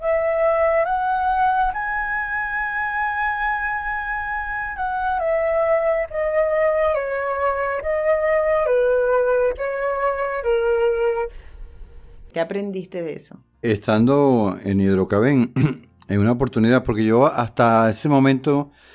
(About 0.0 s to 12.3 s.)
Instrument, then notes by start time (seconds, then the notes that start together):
flute
0.00 E5
0.85 F#5
1.73 G#5
4.76 F#5
5.19 E5
6.10 D#5
6.94 C#5
7.81 D#5
8.66 B4
9.57 C#5
10.42 A#4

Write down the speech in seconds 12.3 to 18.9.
¿Qué aprendiste de eso? Estando en Hidrocaben, en una oportunidad, porque yo hasta ese momento